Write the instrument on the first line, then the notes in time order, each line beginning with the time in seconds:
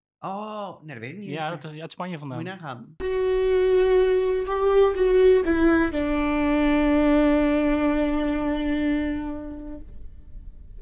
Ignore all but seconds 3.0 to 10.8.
viola
3.00 F#4
4.46 G4
4.94 F#4
5.45 E4
5.91 D4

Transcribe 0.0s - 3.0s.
Oh, nee, dat weet ik niet. Ja, dat is uit Spanje Moet je vandaan. nagaan.